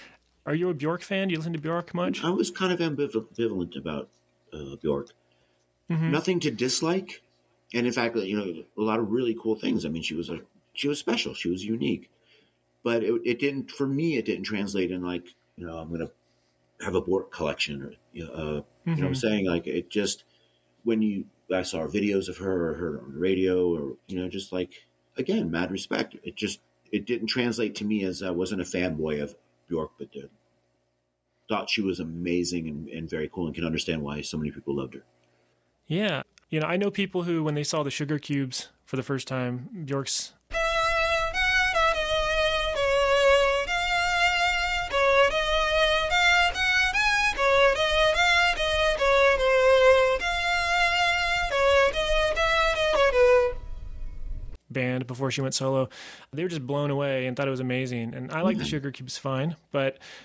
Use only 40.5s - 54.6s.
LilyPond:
\new Staff \with { instrumentName = "violin" } { \time 4/4 \tempo 4 = 147 e''2 fis''4 e''8 dis''8~ | dis''4. cis''2~ cis''16 f''16~ | f''2~ f''8. cis''4 dis''16~ | dis''4.~ dis''16 f''4 fis''4 gis''16~ |
gis''8. cis''4 dis''4 f''4 dis''16~ | dis''8. cis''4 c''2 f''16~ | f''2. cis''4 | dis''4 e''4 dis''8 cis''8 b'4 | }